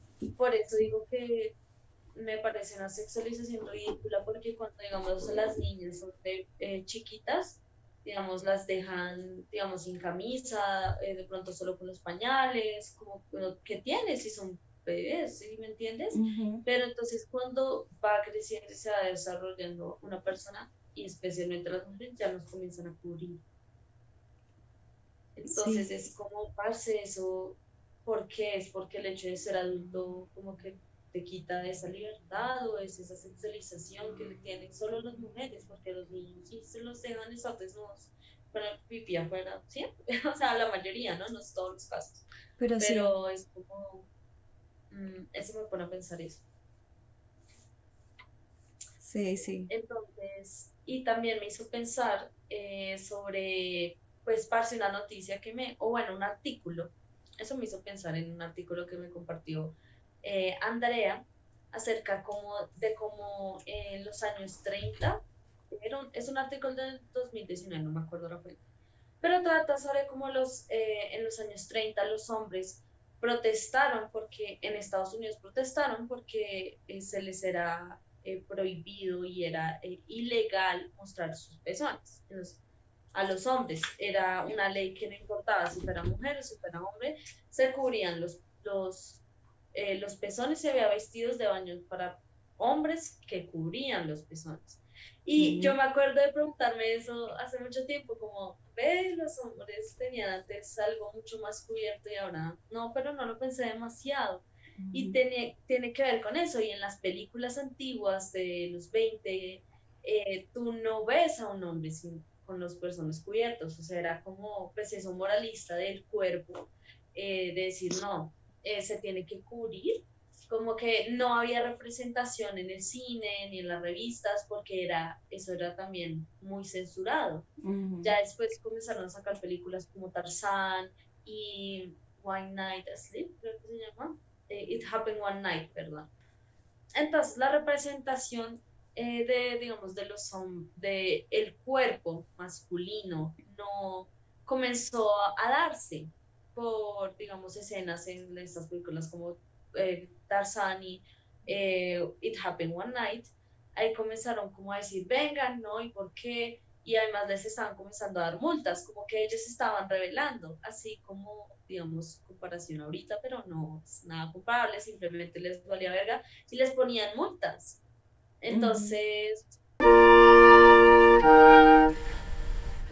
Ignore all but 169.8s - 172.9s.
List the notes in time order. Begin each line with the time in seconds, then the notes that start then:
169.80 A#3 F4 D5 A#5
171.20 D#3 D#4 A#4 G5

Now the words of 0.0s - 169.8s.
por eso digo que me parece una sexualización ridícula, porque cuando digamos las niñas son eh, chiquitas, digamos, las dejan, digamos, sin camisa, eh, de pronto solo con los pañales, como, ¿qué tienes si son bebés? ¿Sí me entiendes? Pero entonces cuando va creciendo y se va desarrollando una persona, y especialmente las mujeres, ya nos comienzan a cubrir. Entonces es como, parce, eso, ¿por qué? Es porque el hecho de ser adulto como que te quita esa libertad o es esa sexualización que le tienen solo las mujeres, porque los niños sí se los dejan estar desnudos el pipí afuera, siempre, o sea, la mayoría, ¿no? No es todos los casos. Pero, Pero es como, mm, eso me pone a pensar eso. Sí, sí. Entonces, y también me hizo pensar eh, sobre, pues, parce, una noticia que me, o bueno, un artículo, eso me hizo pensar en un artículo que me compartió eh, Andrea acerca como de cómo en los años 30, es un artículo del 2019, no me acuerdo la fuente, pero trata sobre cómo los, eh, en los años 30 los hombres protestaron porque en Estados Unidos protestaron porque eh, se les era prohibido y era ilegal mostrar sus pezones. a los hombres era una ley que no importaba si fuera mujer o si fuera hombre, se cubrían los, los eh, los pezones se había vestidos de baño para hombres que cubrían los pezones. Y yo me acuerdo de preguntarme eso hace mucho tiempo, como, ¿ves? Los hombres tenían antes algo mucho más cubierto y ahora no, pero no lo pensé demasiado. Y tiene, tiene que ver con eso. Y en las películas antiguas de los 20, eh, tú no ves a un hombre sin, con los pezones cubiertos. O sea, era como, pues eso moralista del cuerpo, eh, de decir, no, eh, se tiene que cubrir, como que no había representación en el cine ni en las revistas porque era eso era también muy censurado. Ya después comenzaron a sacar películas como Tarzán y One Night Asleep, creo que se llama. Eh, It Happened One Night, perdón. Entonces la representación eh, de, digamos, de los de el cuerpo masculino no comenzó a darse por, digamos, escenas en estas películas como eh, Tarzan y eh, It Happened One Night, ahí comenzaron como a decir, vengan, ¿no? ¿Y por qué? Y además les estaban comenzando a dar multas, como que ellos estaban revelando, así como, digamos, comparación ahorita, pero no es nada comparable, simplemente les valía verga y les ponían multas. Entonces,